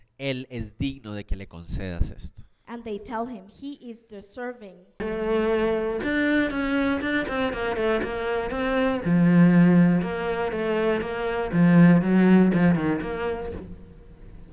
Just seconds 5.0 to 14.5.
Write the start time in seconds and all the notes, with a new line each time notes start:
5.00 A3
6.03 D4
6.50 C#4
7.01 D4
7.28 C4
7.53 A#3
7.76 A3
8.02 A#3
8.50 C4
9.05 F3
10.01 A#3
10.52 A3
11.01 A#3
11.52 F3
12.02 F#3
12.53 F3
12.75 D#3
13.01 A#3